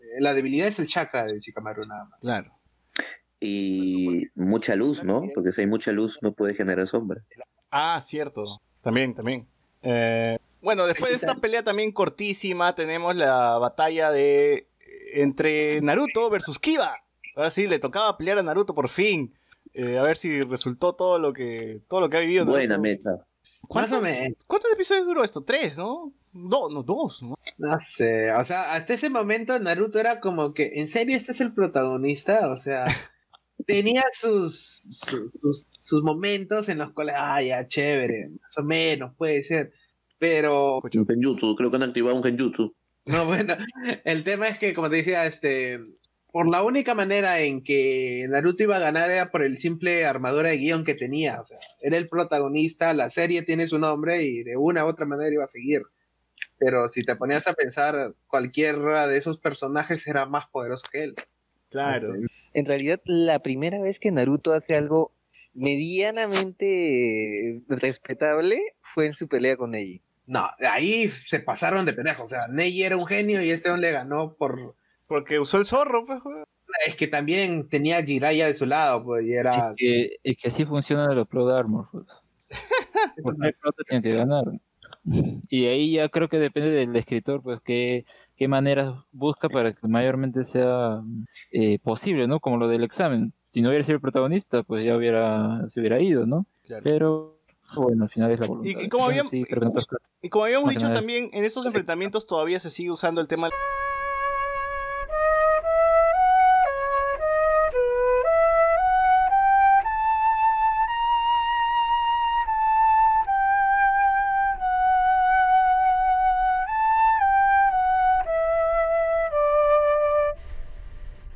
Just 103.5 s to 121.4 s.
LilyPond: \new Staff \with { instrumentName = "flute" } { \time 4/4 \tempo 4 = 114 cis''2. dis''4 | e''4 fis''4 cis''4 dis''4 | b'4 e''4 fis''4 g''4 | a''2 ais''2~ |
ais''4 a''4. g''4.~ | g''4 fis''2.~ | fis''4 a''4 g''4 fis''4 | e''2 d''2 | }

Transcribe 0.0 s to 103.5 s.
La debilidad es el chakra de Shikamaru nada más. Claro. Y mucha luz, ¿no? Porque si hay mucha luz no puede generar sombra. Ah, cierto. También, también. Eh, bueno, después de esta pelea también cortísima, tenemos la batalla de entre Naruto versus Kiba. Ahora sí, le tocaba pelear a Naruto por fin. Eh, a ver si resultó todo lo que todo lo que ha vivido. Buena Naruto. meta. ¿Cuántos. ¿Cuántos episodios duró esto? Tres, ¿no? No, no, dos. ¿no? No sé, o sea, hasta ese momento Naruto era como que, ¿en serio este es el protagonista? O sea, tenía sus, sus, sus- sus momentos en los cuales, ah, ya, chévere, más o menos, puede ser. Pero, Un genjutsu, creo que han activado un genjutsu. no, bueno, el tema es que, como te decía, este, por la única manera en que Naruto iba a ganar era por el simple armadura de guion que tenía. O sea, era el protagonista, la serie tiene su nombre y de una u otra manera iba a seguir. Pero si te ponías a pensar, cualquiera de esos personajes era más poderoso que él. Claro. En realidad, la primera vez que Naruto hace algo medianamente respetable fue en su pelea con Neji. No, ahí se pasaron de pendejo. O sea, Neji era un genio y este hombre le ganó por. Porque usó el zorro, pues. Es que también tenía a Jiraiya de su lado, pues, y era. Es que, es que así funciona los Pro Armor. Pues. Porque el prota tiene que ganar. Y ahí ya creo que depende del escritor, pues qué, qué maneras busca para que mayormente sea eh, posible, ¿no? Como lo del examen. Si no hubiera sido el protagonista, pues ya hubiera, se hubiera ido, ¿no? Claro. Pero bueno, al final es la voluntad. Y- y como habíamos- Sí, Y como habíamos dicho también, en estos enfrentamientos todavía se sigue usando el tema de